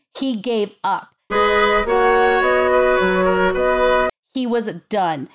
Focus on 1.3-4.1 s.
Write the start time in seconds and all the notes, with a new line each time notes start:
1.30 G#3 G#4 B4 D#5
1.84 A#3 F#4 C#5 F#5
2.40 B3 D#5
2.71 B4
2.96 F#3 C#5
3.25 A#4
3.53 B3 B4 D#5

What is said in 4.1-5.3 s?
He was done.